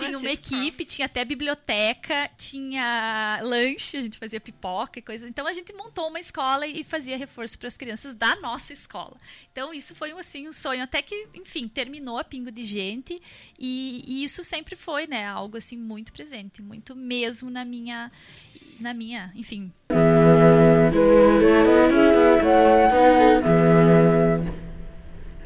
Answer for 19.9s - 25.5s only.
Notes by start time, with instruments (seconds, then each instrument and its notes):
19.90 cello E3, viola B3, horn G#4, flute E5
20.91 cello G#3, viola E4, flute B4, horn B4
21.37 cello A3, horn A4, flute C#5
21.65 cello B3, flute D#5
21.89 cello C#4, horn G#4, flute E5
22.14 cello B3
22.40 cello A3, horn C#5, flute F#5
22.89 cello B3, viola D#4, horn B4
23.17 horn A4
23.41 cello E3, viola B3, horn G#4, flute E5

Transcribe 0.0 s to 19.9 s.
Tinha uma essa escola. equipe, tinha até biblioteca, tinha lanche, a gente fazia pipoca e coisas. Então a gente montou uma escola e fazia reforço para as crianças da nossa escola. Então isso foi assim um sonho, até que, enfim, terminou a Pingo de Gente e, e isso sempre foi, né, algo assim muito presente, muito mesmo na minha, na minha, enfim,